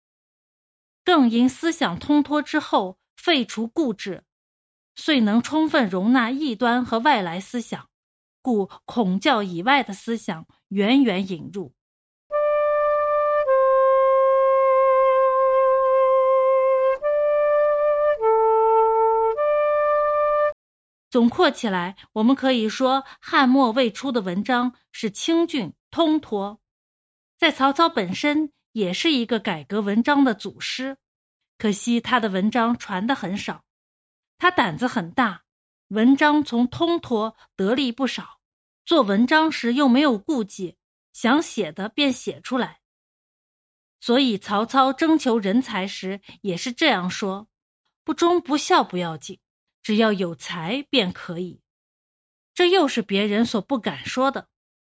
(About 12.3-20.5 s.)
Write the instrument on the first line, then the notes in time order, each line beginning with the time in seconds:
saxophone
12.30 D5
13.44 C5
17.00 D5
18.17 A4
19.34 D5